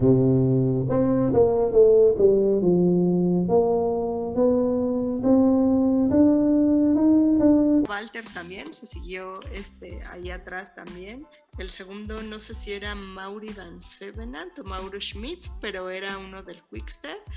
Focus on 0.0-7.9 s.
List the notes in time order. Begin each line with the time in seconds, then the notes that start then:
0.00 C3
0.89 C4
1.33 A#3
1.72 A3
2.17 G3
2.61 F3
3.48 A#3
4.35 B3
5.23 C4
6.10 D4
6.95 D#4
7.39 D4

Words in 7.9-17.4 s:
Walter también, se siguió este, ahí atrás también. El segundo, no sé si era Mauri Van Sevenant o Mauro Schmidt, pero era uno del Quickstep.